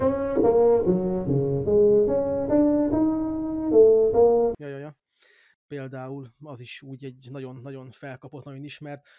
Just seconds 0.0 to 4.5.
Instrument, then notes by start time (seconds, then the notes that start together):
tuba
0.00 C#4
0.43 A#3
0.85 F#3
1.26 C#3
1.65 G#3
2.07 C#4
2.49 D4
2.92 D#4
3.71 A3
4.13 A#3